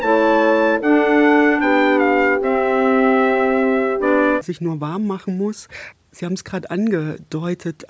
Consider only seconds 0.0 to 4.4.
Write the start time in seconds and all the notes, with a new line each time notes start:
0.00 A3 E4 C#5 A5
0.78 D4 A4 F#5
1.60 B3 G4 G5
1.98 F5
2.40 C4 E5
3.99 B3 D4 D5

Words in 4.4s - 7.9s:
sich nur warm machen muss. Sie haben es gerade angedeutet,